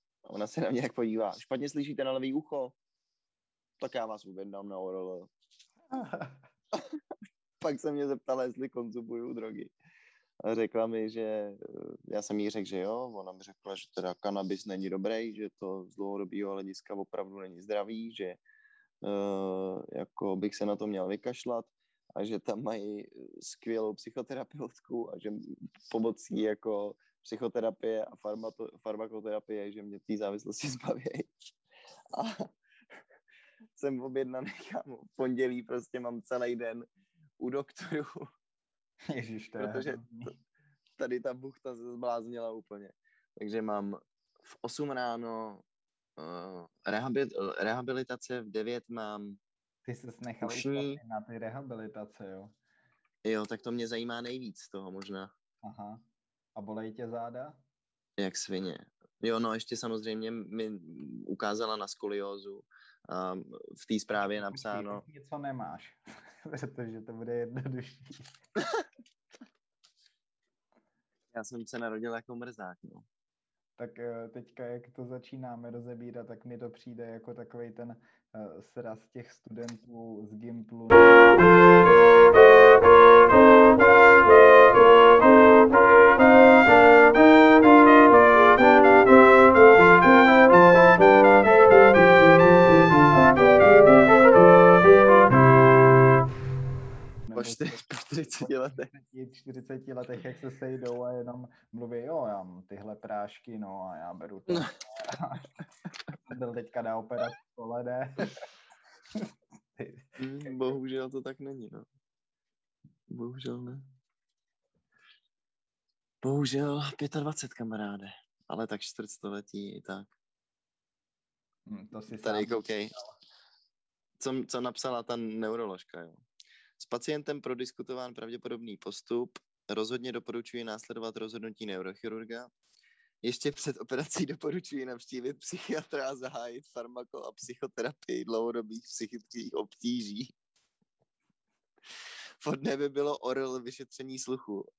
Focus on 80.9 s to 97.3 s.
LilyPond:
<<
  \new Staff \with { instrumentName = "trumpet" } { \time 4/4 \tempo 4 = 125 ais'4 c''4 cis''4 dis''4 | cis''4 c''4 f''4 dis''4 | cis''4 c''4 ais'4 f''4~ | f''4 g''4 f''8 dis''8 d''4 |
g''8 f''8 e''4 f''4 g''4 | a''4 g''8 f''8 e''8 f''8 g''4 | a''2 g''8 f''8 e''4 | d''2 c''2 | }
  \new Staff \with { instrumentName = "horn" } { \time 4/4 f'4 a'4 ais'4 c''4 | ais'4 a'4 ais'4 c''4 | ais'4 a'4 ais'4 c''4 | ais'2.~ ais'8 gis'8 |
g'2 a'4 ais'8 c''8~ | c''4 b'4 c''2~ | c''4 f''8 e''8 d''4. c''8~ | c''4 b'4 g'2 | }
  \new Staff \with { instrumentName = "trombone" } { \time 4/4 cis'4 f'2 fis'4 | f'4 dis'4 f'2~ | f'4 dis'4 f'4 dis'4 | d'4 dis'4 f'2 |
d'4 c'4. f'4 e'8 | f'8 e'8 d'4 a'4 g'4~ | g'4 f'4 g'4. a'16 ais'16 | a'4 g'8 f'8 e'2 | }
  \new Staff \with { instrumentName = "tuba" } { \time 4/4 ais4 f4 ais4 a4 | ais4 c'4 cis'4 a4 | ais4 c'4 cis'4 c'4 | ais4 dis'4 d'4 ais4 |
b4 c'4 a8 f8 c'4 | f4 g4 a8 g8 f8 e8 | f8 e8 d8 c'8 b8 gis8 c'4 | f4 g4 c2 | }
>>